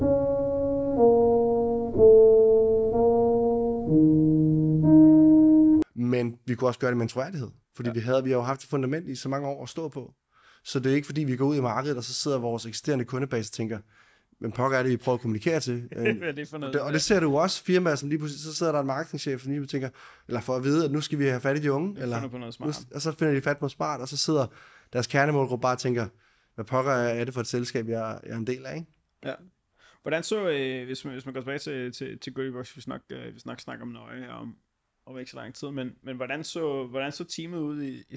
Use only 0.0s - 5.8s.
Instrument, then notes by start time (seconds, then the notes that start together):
tuba
0.00 C#4
0.96 A#3
1.96 A3
2.92 A#3
3.87 D#3
4.83 D#4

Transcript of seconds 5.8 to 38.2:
Men vi kunne også gøre det med en troværdighed, fordi ja. vi havde vi har jo haft et fundament i så mange år at stå på. Så det er ikke fordi, vi går ud i markedet, og så sidder vores eksisterende kundebase og tænker, men pokker er det, vi prøver at kommunikere til. Hvad er det for noget? Og det, og det ser du også firmaer, som lige pludselig, så sidder der en marketingchef, som lige tænker, eller for at vide, at nu skal vi have fat i de unge, eller, på noget smart. Nu, og så finder de fat på smart, og så sidder deres kernemålgruppe bare og tænker, hvad pokker er det for et selskab, jeg, jeg er en del af, ikke? Ja. Hvordan så, øh, hvis, man, hvis man går tilbage til, til, til Goodiebox, vi snakker, øh, vi snakker, snakker om nøje om, om ikke så lang tid, men, men hvordan, så, hvordan så teamet ud i, i